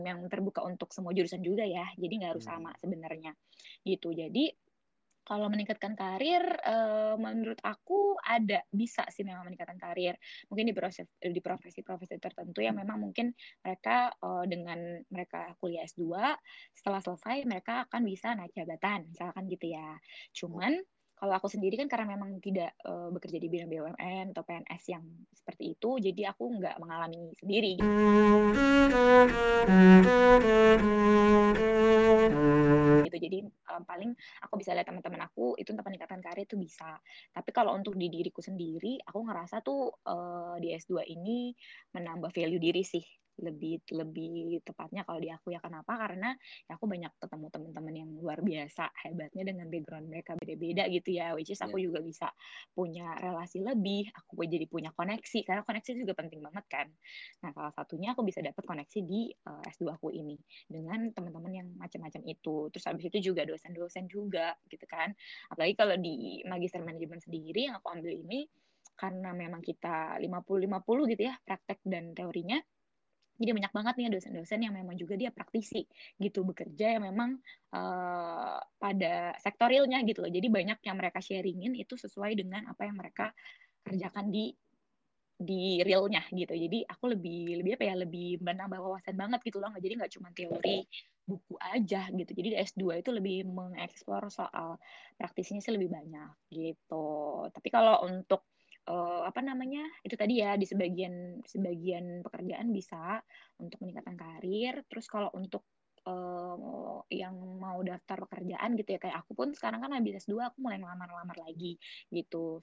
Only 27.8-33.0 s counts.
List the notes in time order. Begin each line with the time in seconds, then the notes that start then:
27.80 G#3
28.54 C#4
28.91 B3
29.30 A#3
29.67 F#3
30.04 B3
30.41 A3
30.80 G#3
31.57 A3
32.30 D3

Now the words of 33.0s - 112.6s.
gitu. Jadi um, paling aku bisa lihat teman-teman aku itu untuk peningkatan karir itu bisa. Tapi kalau untuk di diriku sendiri, aku ngerasa tuh uh, di S2 ini menambah value diri sih lebih lebih tepatnya kalau di aku ya kenapa? Karena ya aku banyak ketemu teman-teman yang luar biasa hebatnya dengan background mereka beda-beda gitu ya which is aku yeah. juga bisa punya relasi lebih aku jadi punya koneksi karena koneksi juga penting banget kan. Nah salah satunya aku bisa dapat koneksi di uh, eh, S2 aku ini dengan teman-teman yang macam-macam itu. Terus habis itu juga dosen-dosen juga gitu kan. Apalagi kalau di magister manajemen sendiri yang aku ambil ini karena memang kita 50-50 gitu ya praktek dan teorinya jadi banyak banget nih dosen-dosen yang memang juga dia praktisi gitu bekerja yang memang uh, pada sektorilnya gitu loh. Jadi banyak yang mereka sharingin itu sesuai dengan apa yang mereka kerjakan di di realnya gitu. Jadi aku lebih lebih apa ya lebih menambah wawasan banget gitu loh. Jadi nggak cuma teori buku aja gitu. Jadi di S2 itu lebih mengeksplor soal praktisinya sih lebih banyak gitu. Tapi kalau untuk uh, apa namanya itu tadi ya di sebagian sebagian pekerjaan bisa untuk meningkatkan karir. Terus kalau untuk uh, yang mau daftar pekerjaan gitu ya. Kayak aku pun sekarang kan habis S2 aku mulai ngelamar-lamar lagi gitu.